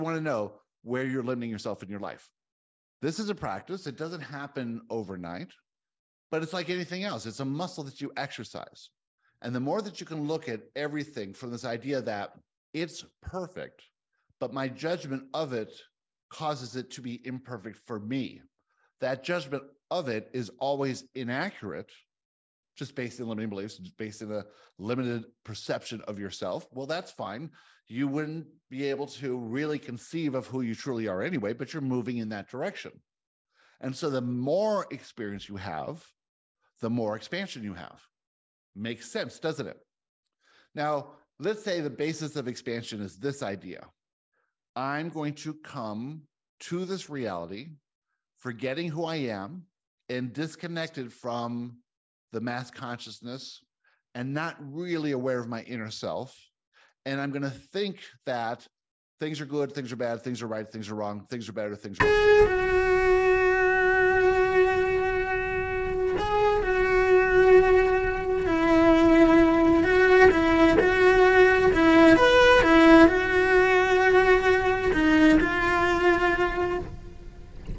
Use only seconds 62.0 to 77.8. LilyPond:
\new Staff \with { instrumentName = "cello" } { \time 4/4 \tempo 4 = 130 gis'4 fis'2.~ | fis'1~ | fis'4 gis'4 fis'2~ | fis'2 e'2~ |
e'4 fis'4 e'4 fis'4~ | fis'4 e'4 b'4 e'4 | fis'1 | dis'4 f'2. | }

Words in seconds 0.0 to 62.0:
want to know where you're limiting yourself in your life. This is a practice. It doesn't happen overnight, but it's like anything else. It's a muscle that you exercise. And the more that you can look at everything from this idea that it's perfect, but my judgment of it causes it to be imperfect for me. That judgment of it is always inaccurate, just based in limiting beliefs, just based in a limited perception of yourself. Well, that's fine. You wouldn't be able to really conceive of who you truly are anyway, but you're moving in that direction. And so the more experience you have, the more expansion you have. Makes sense, doesn't it? Now, let's say the basis of expansion is this idea I'm going to come to this reality, forgetting who I am and disconnected from the mass consciousness and not really aware of my inner self. And I'm going to think that things are good, things are bad, things are right, things are wrong, things are better, things